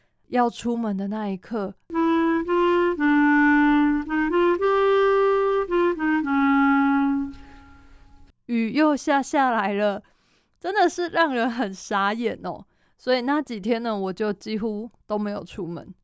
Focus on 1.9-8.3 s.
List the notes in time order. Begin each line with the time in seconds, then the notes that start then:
1.90 E4
2.45 F4
2.96 D4
4.06 D#4
4.30 F4
4.58 G4
5.67 F4
5.95 D#4
6.22 C#4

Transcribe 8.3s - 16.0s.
雨又下下来了。真的是让人很傻眼哦，所以那几天呢，我就几乎都没有出门。